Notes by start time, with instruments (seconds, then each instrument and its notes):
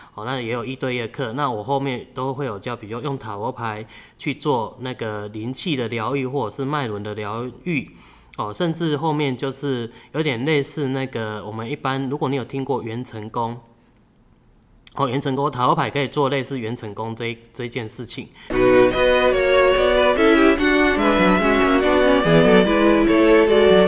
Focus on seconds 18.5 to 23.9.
18.50 cello B2, viola D#4, violin F#4 B4
18.91 cello B3, viola F#4, violin B4 D#5
19.31 cello A#3, violin C#5
19.76 cello B3, violin D5
19.95 violin B4
20.16 cello C#4, viola E4, violin A4 E5
20.36 violin G4
20.57 viola D4, cello D4, violin F#4 F#5
20.96 cello G#3, violin B4 E5
21.18 cello F#3
21.38 cello G#3, viola C#4, violin F#4
21.63 cello A#3
21.80 cello B3, viola D4, violin D5
22.04 viola C#4
22.23 cello E3, viola B3, violin G#4
22.44 cello F#3, violin A4
22.64 cello G#3, viola E4, violin B4
23.06 cello A3, violin A4 C#5
23.47 cello G#3, viola F#4, violin D5
23.69 cello F#3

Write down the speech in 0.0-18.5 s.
哦，那也有一对一的课。那我后面都会有教，比如用塔罗牌去做那个灵气的疗愈，或者是脉轮的疗愈，哦，甚至后面就是有点类似那个我们一般，如果你有听过元辰宫，哦，元辰宫塔罗牌可以做类似元辰宫这这件事情，